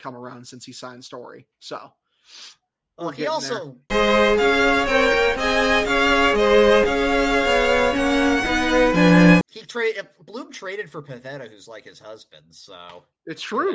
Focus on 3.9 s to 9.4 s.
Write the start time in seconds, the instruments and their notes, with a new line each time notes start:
3.90 cello G#3, viola G#4, violin C5 D#5
4.37 cello C#4, violin C#5 F5
4.87 cello C4, viola A#4, violin G5
5.13 cello A#3
5.35 cello C4, viola G#4, violin D#5 G#5
5.85 cello C#4, violin C#5 F5
6.33 cello G#3, violin C5 D#5
6.85 cello C#4, violin C#5 F5
7.45 cello B3
7.92 cello A#3, viola C#4, violin F#5
8.44 cello B3, viola D#4, violin B4
8.93 cello F3, viola D4, violin G#5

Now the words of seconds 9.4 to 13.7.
he traded Bloom traded for Pivetta, who's like his husband. So it's true.